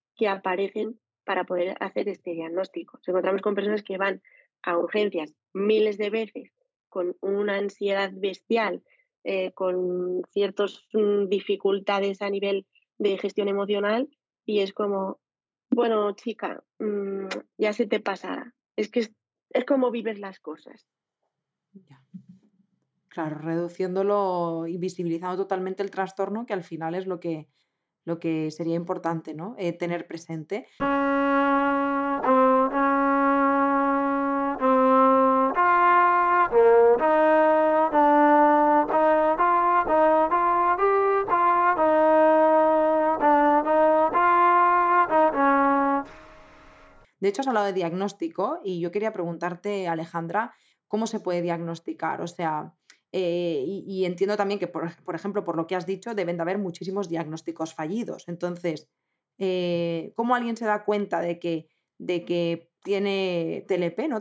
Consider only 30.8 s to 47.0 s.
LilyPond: \new Staff \with { instrumentName = "trombone" } { \time 4/4 \tempo 4 = 126 cis'2. c'4 | cis'1 | c'2 f'2 | ais4 dis'2 d'4~ |
d'4 dis'4 f'4 dis'4 | f'4 g'4 f'4 dis'4~ | dis'2 d'4 dis'4 | f'2 dis'8 cis'4. | }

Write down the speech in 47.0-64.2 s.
De hecho, has hablado de diagnóstico y yo quería preguntarte, Alejandra, ¿cómo se puede diagnosticar? O sea, eh, y, entiendo también que, por, por, ejemplo, por lo que has dicho, deben de haber muchísimos diagnósticos fallidos. Entonces, eh, cómo alguien se da cuenta de que, de que tiene TLP, ¿no?